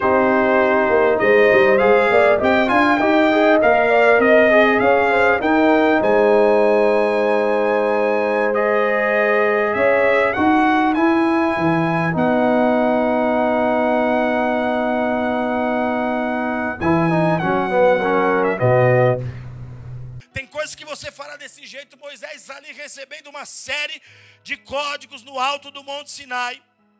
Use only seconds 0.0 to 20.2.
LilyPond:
<<
  \new Staff \with { instrumentName = "trumpet" } { \time 4/4 \tempo 4 = 100 c''2 dis''4 f''4 | g''8 gis''8 g''4 f''4 dis''4 | f''4 g''4 gis''2~ | gis''2~ gis''16 dis''4.~ dis''16~ |
dis''16 e''4 fis''4 gis''4.~ gis''16~ | gis''16 fis''2.~ fis''8.~ | fis''1 | gis''4 fis''4.~ fis''16 e''16 dis''4 | }
  \new Staff \with { instrumentName = "horn" } { \time 4/4 g'2 c''4. d''8 | dis''8 f''8 dis''4. d''8 dis''4 | cis''8 c''8 ais'4 c''2~ | c''1~ |
c''16 cis''4 b'2~ b'8.~ | b'1~ | b'1~ | b'2 ais'4 fis'4 | }
  \new Staff \with { instrumentName = "trombone" } { \time 4/4 dis'2. gis'4 | g'8 f'8 g'8 gis'8 ais'4. gis'8~ | gis'4 dis'2.~ | dis'2~ dis'16 gis'4.~ gis'16~ |
gis'4~ gis'16 fis'4 e'4.~ e'16~ | e'16 dis'2.~ dis'8.~ | dis'1 | e'8 dis'8 cis'8 b8 cis'4 b4 | }
  \new Staff \with { instrumentName = "tuba" } { \time 4/4 c'4. ais8 gis8 g8 gis8 ais8 | c'8 d'8 dis'4 ais4 c'4 | cis'4 dis'4 gis2~ | gis1~ |
gis16 cis'4 dis'4 e'4 e8.~ | e16 b2.~ b8.~ | b1 | e4 fis2 b,4 | }
>>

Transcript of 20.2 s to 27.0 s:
Tem coisas que você fará desse jeito. Moisés ali recebendo uma série de códigos no alto do Monte Sinai.